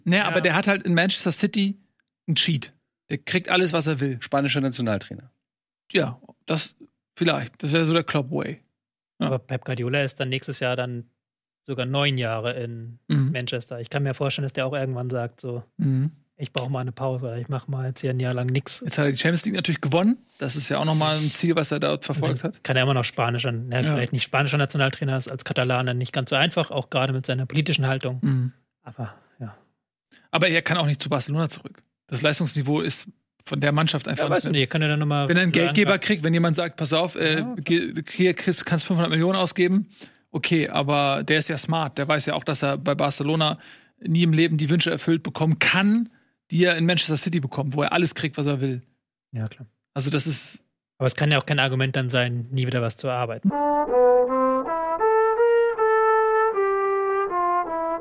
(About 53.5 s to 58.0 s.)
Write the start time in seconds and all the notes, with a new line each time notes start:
53.50 D4
53.89 B3
54.27 C4
54.66 E4
54.99 A4
55.36 A#4
55.77 A4
56.53 G4
57.28 F4
57.66 E4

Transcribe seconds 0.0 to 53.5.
Nee, Ja. aber der hat halt in Manchester City einen Cheat. Der kriegt alles, was er will. Spanischer Nationaltrainer. Ja, das vielleicht. Das wäre so der Club Way. Ja. Aber Pep Guardiola ist dann nächstes Jahr dann sogar neun Jahre in Mhm. Manchester. Ich kann mir vorstellen, dass der auch irgendwann sagt, so, Mhm. ich brauche mal eine Pause oder ich mache mal jetzt hier ein Jahr lang nichts. Jetzt hat er die Champions League natürlich gewonnen. Das ist ja auch nochmal ein Ziel, was er dort verfolgt hat. Kann er immer noch Spanisch, an- ja, Ja. vielleicht nicht spanischer Nationaltrainer ist als Katalaner nicht ganz so einfach, auch gerade mit seiner politischen Haltung. Mhm. Aber ja, Aber er kann auch nicht zu Barcelona zurück. Das Leistungsniveau ist von der Mannschaft einfach ja nicht. könnt ja dann nochmal. Wenn er einen Geldgeber kriegt, wenn jemand sagt, pass auf, äh, Ja. hier kriegst, du kannst 500 Millionen ausgeben, okay, aber der ist ja smart. Der weiß ja auch, dass er bei Barcelona nie im Leben die Wünsche erfüllt bekommen kann, die er in Manchester City bekommt, wo er alles kriegt, was er will. Ja, klar. Also das ist Aber es kann ja auch kein Argument dann sein, nie wieder was zu arbeiten.